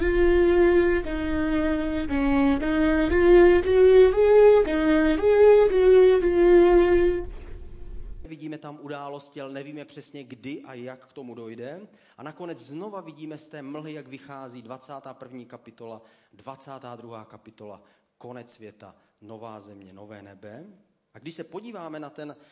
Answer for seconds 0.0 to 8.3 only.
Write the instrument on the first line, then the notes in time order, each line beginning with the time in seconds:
viola
0.00 F4
1.04 D#4
2.08 C#4
2.60 D#4
3.10 F4
3.64 F#4
4.12 G#4
4.66 D#4
5.17 G#4
5.69 F#4
6.21 F4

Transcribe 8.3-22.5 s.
Vidíme tam události, ale nevíme přesně kdy a jak k tomu dojde. A nakonec znova vidíme z té mlhy, jak vychází 21. kapitola, 22. kapitola, konec světa, nová země, nové nebe. A když se podíváme na ten,